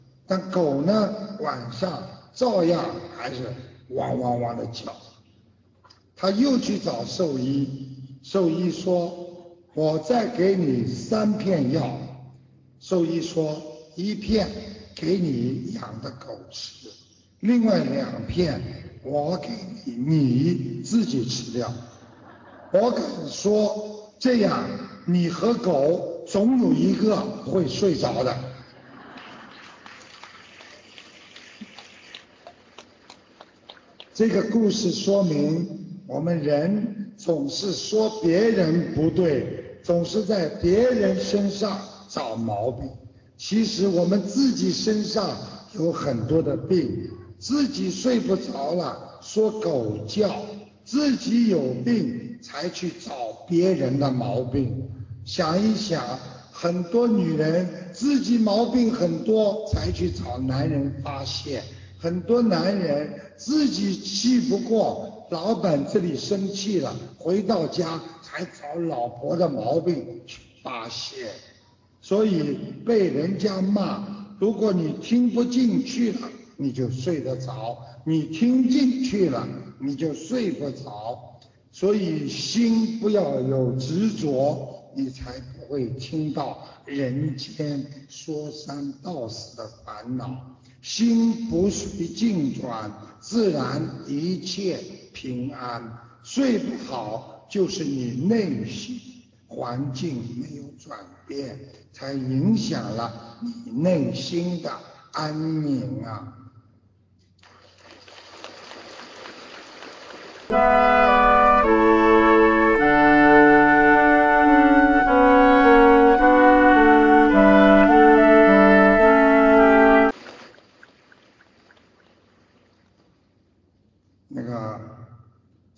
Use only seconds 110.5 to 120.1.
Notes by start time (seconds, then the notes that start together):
110.50 G#3 B3 B4 E5
111.06 D5
111.61 A3 E4 A4 C#5
112.77 D3 D4 F#5
113.92 D4
114.45 C#4
115.03 B3 C#4 C#5
115.62 A#3
116.17 B3 D4 F#4
116.74 A3
117.29 G3 B4 E5
117.87 A3 A4 F#5
118.15 E5
118.45 G3
118.97 A3 C#4
119.57 G4